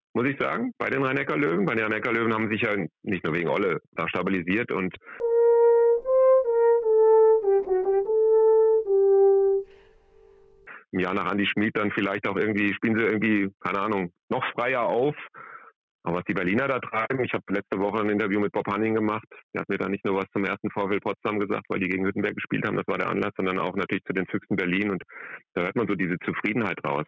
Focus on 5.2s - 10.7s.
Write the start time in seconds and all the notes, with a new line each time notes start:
5.20 A#4
6.04 C5
6.44 A#4
6.82 A4
7.42 G4
7.66 F#4
7.84 G4
8.05 A4
8.85 G4